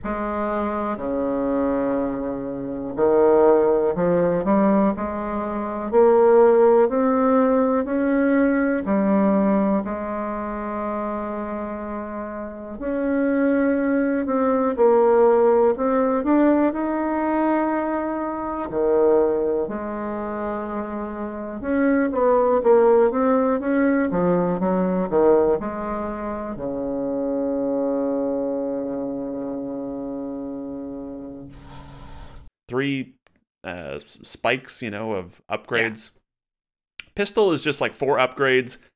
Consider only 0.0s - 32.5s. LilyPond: \new Staff \with { instrumentName = "bassoon" } { \time 4/4 \tempo 4 = 61 gis4 cis2 dis4 | f8 g8 gis4 ais4 c'4 | cis'4 g4 gis2~ | gis4 cis'4. c'8 ais4 |
c'8 d'8 dis'2 dis4 | gis2 cis'8 b8 ais8 c'8 | cis'8 f8 fis8 dis8 gis4 cis4~ | cis1 | }